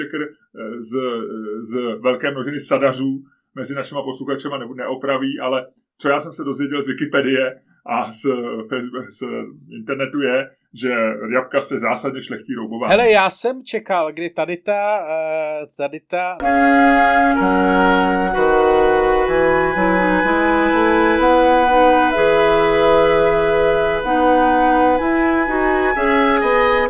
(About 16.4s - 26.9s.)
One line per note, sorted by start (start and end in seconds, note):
16.40 17.35 C#4
16.40 18.31 C#4
16.40 17.35 G#4
16.40 17.36 F5
17.35 18.34 F#3
17.35 18.30 A#4
17.35 19.27 F#5
18.31 19.27 D#3
18.31 19.74 F#4
18.31 25.95 B4
19.27 19.74 E3
19.27 21.18 G#5
19.75 20.23 F#3
19.75 19.98 E4
19.98 20.22 D#4
20.24 20.71 G#3
20.24 21.67 E4
20.71 21.18 A3
21.18 22.13 B3
21.18 22.10 F#5
21.68 22.14 D#4
22.10 24.03 E3
22.10 24.04 G#4
22.10 24.01 E5
24.03 24.98 B3
24.03 24.98 D#4
24.03 24.98 F#5
24.98 25.46 E4
24.98 25.47 E4
24.98 26.88 G#5
25.47 25.95 D#4
25.47 25.94 F#4
25.95 26.42 C#4
25.95 26.89 G#4
25.95 26.40 E5
26.40 26.89 B3
26.40 26.88 D#5